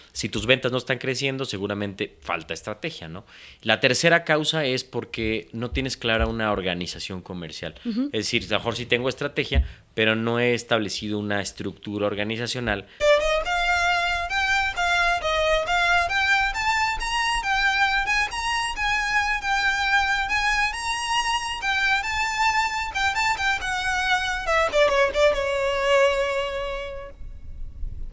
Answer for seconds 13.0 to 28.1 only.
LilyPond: \new Staff \with { instrumentName = "violin" } { \time 4/4 \tempo 4 = 136 d''8 dis''8 f''2 g''4 | f''4 dis''4 f''4 g''4 | a''4 ais''4 g''4. gis''8 | ais''4 gis''4. g''4.~ |
g''8 gis''4 ais''2 g''8~ | g''8 a''2 g''8 a''8 g''8 | fis''2 e''8 d''8 cis''8 d''8 | cis''1 | }